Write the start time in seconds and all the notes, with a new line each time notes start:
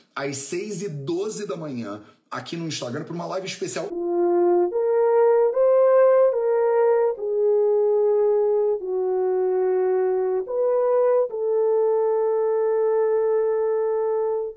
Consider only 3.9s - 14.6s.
3.90 F4
4.71 A#4
5.53 C5
6.32 A#4
7.17 G#4
8.80 F#4
10.46 B4
11.30 A4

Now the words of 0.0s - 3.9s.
às 6 e 12 da manhã, aqui no Instagram, para uma live especial.